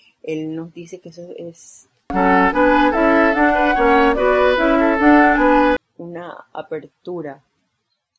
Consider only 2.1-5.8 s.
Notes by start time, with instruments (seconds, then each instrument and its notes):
2.10 bassoon F#3, clarinet C#4, oboe A4, flute F#5
2.52 bassoon B3, clarinet D4, oboe B4, flute G#5
2.90 bassoon C#4, clarinet E4, oboe A4, flute E5
3.33 clarinet D4, bassoon D4, flute F#5
3.54 oboe B4
3.75 bassoon A#3, clarinet C#4, oboe C#5
4.14 bassoon B3, clarinet F#4, oboe B4, flute D5
4.56 bassoon C#4, clarinet E4, flute E5
4.79 oboe A4
4.99 clarinet D4, bassoon D4, flute F#5
5.34 bassoon B3, oboe B4, flute G#5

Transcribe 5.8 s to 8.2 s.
una apertura,